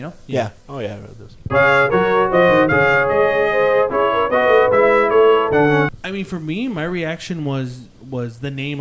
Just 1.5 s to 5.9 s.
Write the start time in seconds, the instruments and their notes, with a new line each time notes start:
1.50 tuba C#3, trombone G#4, horn C#5, trumpet F5
1.88 tuba F#3, trombone F#4, horn A#4, trumpet C#5
2.30 tuba F3, horn C5, trumpet D#5
2.48 tuba D#3
2.68 tuba C#3, trombone G#4, horn C#5, trumpet F5
3.08 tuba G#3, trumpet D#5
3.51 horn C5
3.90 tuba C#4, trombone E4, horn G#4, trumpet C#5
4.13 horn A#4
4.28 tuba B3, trombone F#4, horn B4, trumpet D#5
4.47 tuba A3
4.71 tuba G#3, trombone E4, trumpet E5
5.09 tuba A3, horn A4, trumpet C#5
5.50 tuba D3, trombone D4, trumpet F#5
5.69 trombone C#4